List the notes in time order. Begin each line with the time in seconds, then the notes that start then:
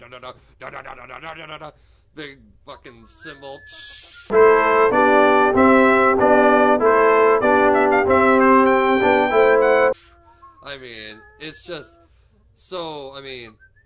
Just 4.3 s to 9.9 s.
4.30 A3 E4 A4 C5
4.90 B3 D4 G4 D5
5.53 C4 E5
6.19 B3 D4 D5
6.79 A3 E4 A4 C5
7.40 B3 D4 G4 D5
7.73 E5
7.91 F5
8.06 C4 E5
8.39 C5
8.65 G5
9.01 B3 D4
9.30 A3 E4 C5
9.60 F#5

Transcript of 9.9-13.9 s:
I mean, it's just so. I mean,